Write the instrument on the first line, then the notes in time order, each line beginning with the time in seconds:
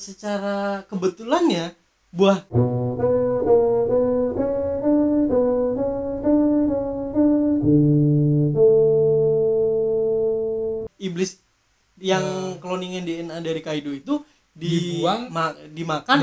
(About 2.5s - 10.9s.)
tuba
2.53 B2
2.98 B3
3.46 A#3
3.88 B3
4.36 C#4
4.82 D4
5.29 B3
5.76 C#4
6.23 D4
6.67 C#4
7.14 D4
7.63 D3
8.54 A3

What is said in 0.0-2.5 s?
secara kebetulannya buah